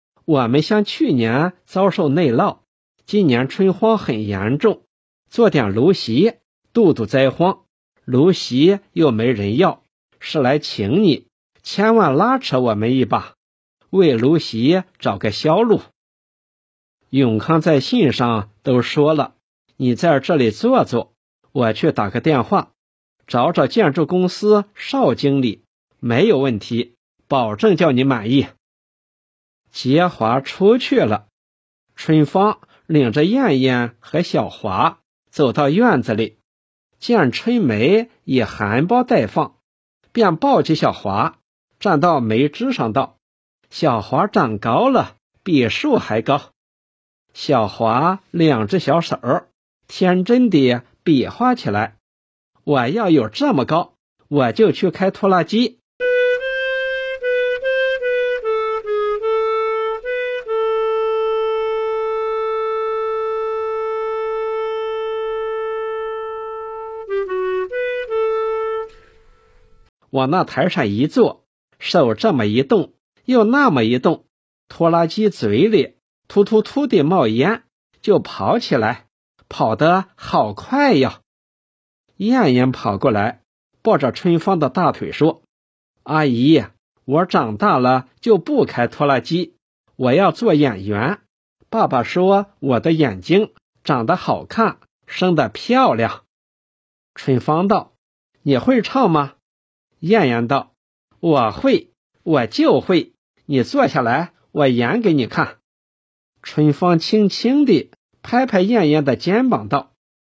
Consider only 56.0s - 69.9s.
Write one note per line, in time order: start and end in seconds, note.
56.00 56.39 B4
56.39 57.20 C5
57.21 57.61 B4
57.61 58.00 C5
58.00 58.40 B4
58.42 58.82 A4
58.83 59.19 G#4
59.19 60.00 A4
60.03 60.43 B4
60.45 67.08 A4
67.08 67.25 G4
67.25 67.66 F#4
67.70 68.07 B4
68.07 68.88 A4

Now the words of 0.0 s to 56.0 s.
我们像去年遭受内涝，今年春荒很严重，做点芦席，度度灾荒。芦席又没人要，是来请你，千万拉扯我们一把。”为卢席找个销路。永康在信上都说了，你在这里坐坐，我去打个电话，找找建筑公司邵经理，没有问题，保证叫你满意。杰华出去了，春芳领着燕燕和小华走到院子里，见春梅已含苞待放，便抱起小华，站到梅枝上道。小华长高了，比树还高。小华两只小手天真地比划起来：“我要有这么高，我就去开拖拉机，